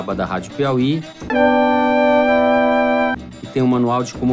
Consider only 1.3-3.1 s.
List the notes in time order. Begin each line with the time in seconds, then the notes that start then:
1.30 B3 D4 D5 G5
2.26 E4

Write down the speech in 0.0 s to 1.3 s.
aba da Rádio Piauí